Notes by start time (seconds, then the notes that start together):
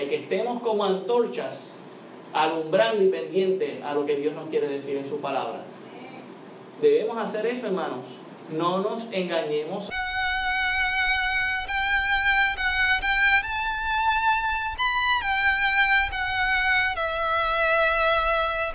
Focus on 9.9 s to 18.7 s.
9.90 F#5
11.67 G5
12.56 F#5
13.01 G5
13.43 A5
14.78 B5
15.21 G5
16.12 F#5
16.95 E5